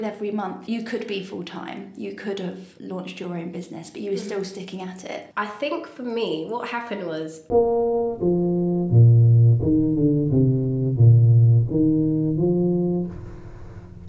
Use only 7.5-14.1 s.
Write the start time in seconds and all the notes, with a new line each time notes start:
7.50 A#3
8.20 F3
8.90 A#2
9.62 D#3
9.95 D3
10.30 C3
10.96 A#2
11.70 D#3
12.36 F3